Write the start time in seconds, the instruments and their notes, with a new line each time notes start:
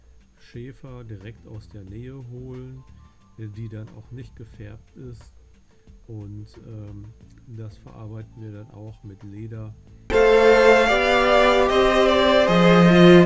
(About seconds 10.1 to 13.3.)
10.10 cello A3, viola A4, violin C5 F5
10.87 cello B3, viola G4, violin D5
11.68 cello C4, violin C5 D#5
12.07 violin D5
12.46 cello F3, viola G#4, violin D#5
12.90 viola F4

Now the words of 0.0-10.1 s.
Schäfer direkt aus der Nähe holen, äh, die dann auch nicht gefärbt ist. Und ähm, das verarbeiten wir dann auch mit Leder,